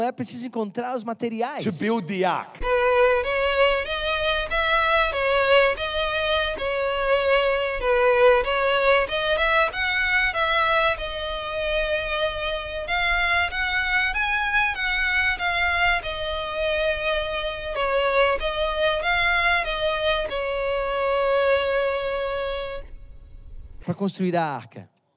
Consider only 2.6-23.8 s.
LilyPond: \new Staff \with { instrumentName = "violin" } { \time 4/4 \tempo 4 = 95 b'4 cis''4 dis''4 e''4 | cis''4 dis''4~ dis''16 cis''4.~ cis''16~ | cis''16 b'4 cis''4 dis''8 e''8 fis''8.~ | fis''16 e''4 dis''2~ dis''8.~ |
dis''16 f''4 fis''4 gis''4 fis''8.~ | fis''16 f''4 dis''2~ dis''8. | cis''4 dis''4 f''4 dis''4 | cis''1 | }